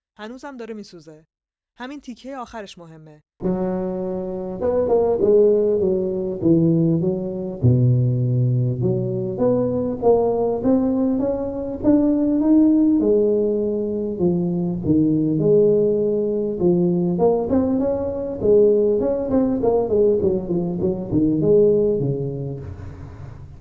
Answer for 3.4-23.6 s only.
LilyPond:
\new Staff \with { instrumentName = "tuba" } { \time 4/4 \tempo 4 = 100 fis2 b8 ais8 gis4 | fis4 e4 fis4 b,4~ | b,4 fis4 b4 ais4 | c'4 cis'4 d'4 dis'4 |
gis2 f4 dis4 | gis2 f4 ais8 c'8 | cis'4 gis4 cis'8 c'8 ais8 gis8 | fis8 f8 fis8 dis8 gis4 cis4 | }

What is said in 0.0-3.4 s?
هنوزم داره میسوزه. همین تیکه آخرش مهمه.